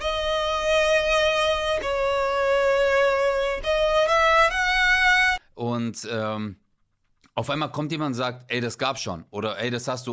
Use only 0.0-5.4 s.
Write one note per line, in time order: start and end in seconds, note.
0.00 1.79 D#5
1.82 3.61 C#5
3.63 4.08 D#5
4.08 4.50 E5
4.50 5.38 F#5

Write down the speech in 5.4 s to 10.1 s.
und ähm, auf einmal kommt jemand und sagt, ey, das gab's schon. Oder ey, das hast du.